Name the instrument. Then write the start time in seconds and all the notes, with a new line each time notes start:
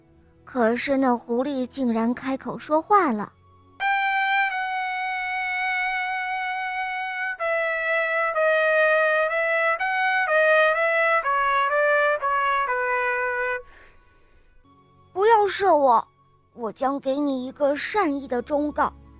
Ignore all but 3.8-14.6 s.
trumpet
3.80 G5
4.50 F#5
7.39 E5
8.34 D#5
9.29 E5
9.79 F#5
10.27 D#5
10.74 E5
11.23 C#5
11.69 D5
12.21 C#5
12.67 B4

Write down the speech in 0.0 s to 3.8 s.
可是那狐狸竟然开口说话了